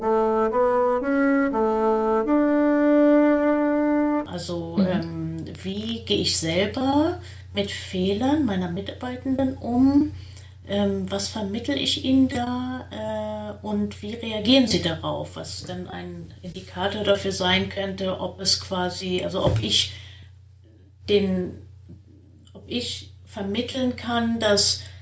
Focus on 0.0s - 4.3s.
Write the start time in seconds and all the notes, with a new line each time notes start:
0.00 A3
0.51 B3
1.01 C#4
1.51 A3
2.25 D4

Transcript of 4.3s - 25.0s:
Also mhm. ähm, wie gehe ich selber mit Fehlern meiner Mitarbeitenden um? Ähm, was vermittel ich ihnen da äh, und wie reagieren sie darauf? Was dann ein Indikator dafür sein könnte, ob es quasi, also ob ich den, ob ich vermitteln kann, dass